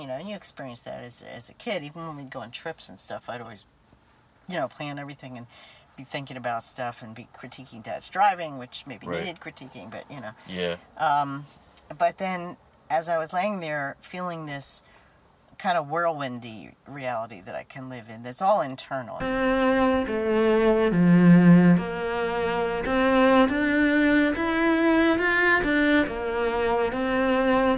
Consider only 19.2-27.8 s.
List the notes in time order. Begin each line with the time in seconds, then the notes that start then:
19.20 C4
20.06 A3
20.91 F3
21.77 A#3
22.85 C4
23.48 D4
24.35 E4
25.18 F4
25.63 D4
26.06 A#3
26.92 C4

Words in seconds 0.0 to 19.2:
You know, and you experienced that as as a kid, even when we'd go on trips and stuff. I'd always, you know, plan everything and be thinking about stuff and be critiquing dad's driving, which maybe Right. needed critiquing, but you know. Yeah. Um, but then, as I was laying there, feeling this kind of whirlwindy reality that I can live in, that's all internal.